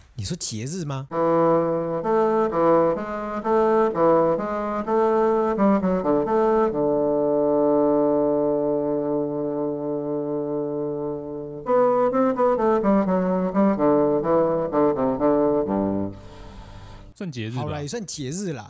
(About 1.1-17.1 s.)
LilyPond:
\new Staff \with { instrumentName = "bassoon" } { \time 4/4 \tempo 4 = 128 e2 a4 e4 | gis4 a4 e4 gis4 | a4. g8 fis8 d8 a4 | d1~ |
d1~ | d2~ d8 b4 c'8 | b8 a8 g8 fis4 g8 d4 | e4 d8 c8 d4 g,4 | }